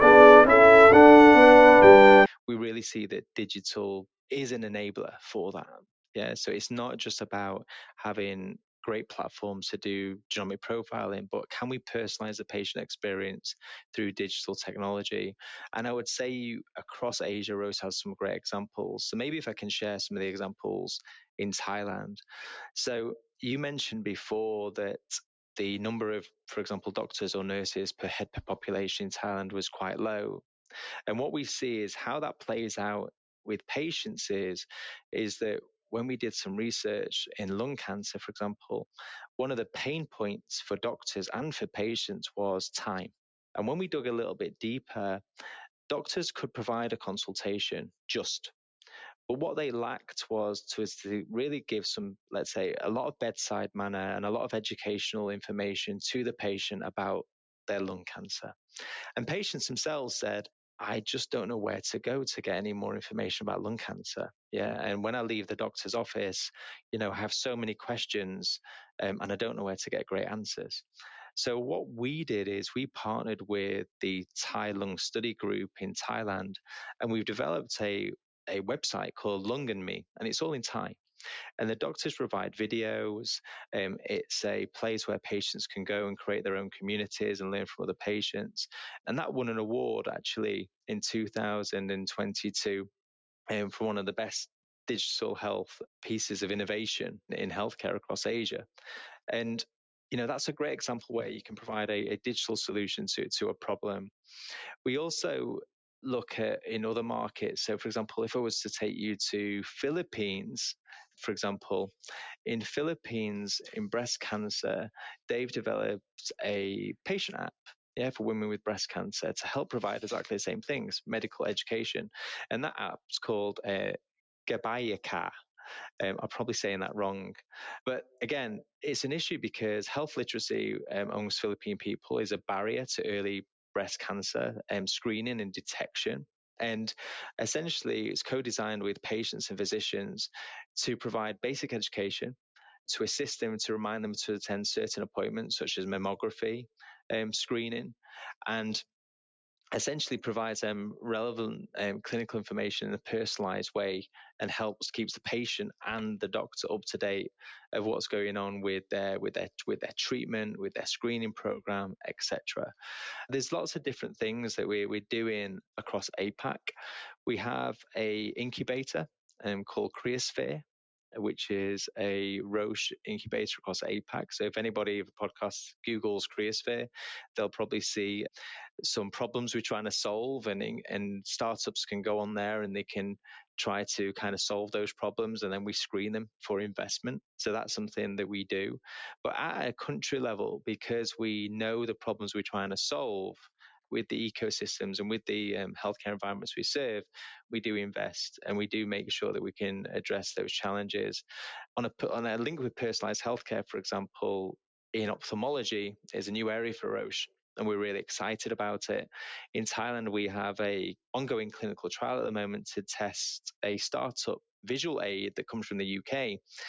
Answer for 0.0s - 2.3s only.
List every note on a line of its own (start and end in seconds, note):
0.00 0.44 B3
0.00 0.45 D4
0.00 0.46 G#4
0.00 0.45 D5
0.44 0.89 C#4
0.44 0.91 E4
0.44 1.38 A4
0.44 0.92 E5
0.92 1.34 D4
0.92 2.26 D4
0.92 1.81 F#5
1.34 1.79 B3
1.34 2.26 B4
1.81 2.26 G3
1.81 2.26 G5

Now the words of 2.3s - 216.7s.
we really see that digital is an enabler for that. Yeah, so it's not just about having great platforms to do genomic profiling, but can we personalize the patient experience through digital technology? And I would say across Asia, Roche has some great examples. So maybe if I can share some of the examples in Thailand. So you mentioned before that the number of, for example, doctors or nurses per head per population in Thailand was quite low. And what we see is how that plays out with patients is, is that when we did some research in lung cancer, for example, one of the pain points for doctors and for patients was time. And when we dug a little bit deeper, doctors could provide a consultation just but what they lacked was to, to really give some, let's say, a lot of bedside manner and a lot of educational information to the patient about their lung cancer. And patients themselves said, I just don't know where to go to get any more information about lung cancer. Yeah. And when I leave the doctor's office, you know, I have so many questions um, and I don't know where to get great answers. So what we did is we partnered with the Thai Lung Study Group in Thailand and we've developed a a website called Lung and Me, and it's all in Thai. And the doctors provide videos. Um, it's a place where patients can go and create their own communities and learn from other patients. And that won an award actually in 2022 um, for one of the best digital health pieces of innovation in healthcare across Asia. And you know that's a great example where you can provide a, a digital solution to to a problem. We also look at in other markets. So, for example, if I was to take you to Philippines, for example, in Philippines in breast cancer, they've developed a patient app. Yeah, for women with breast cancer to help provide exactly the same things, medical education, and that app's called uh, Gabayaka. Um, I'm probably saying that wrong. But again, it's an issue because health literacy um, amongst Philippine people is a barrier to early breast cancer um, screening and detection. And essentially, it's co designed with patients and physicians to provide basic education, to assist them, to remind them to attend certain appointments, such as mammography um, screening, and essentially provides them relevant um, clinical information in a personalized way and helps keeps the patient and the doctor up to date of what's going on with their with their with their treatment with their screening program etc there's lots of different things that we, we're doing across apac we have a incubator um, called Creasphere which is a Roche incubator across APAC. So if anybody of the podcast Googles Creasphere, they'll probably see some problems we're trying to solve, and and startups can go on there and they can try to kind of solve those problems, and then we screen them for investment. So that's something that we do. But at a country level, because we know the problems we're trying to solve, with the ecosystems and with the um, healthcare environments we serve, we do invest and we do make sure that we can address those challenges. On a, on a link with personalized healthcare, for example, in ophthalmology is a new area for Roche and we're really excited about it. In Thailand, we have a ongoing clinical trial at the moment to test a startup visual aid that comes from the UK.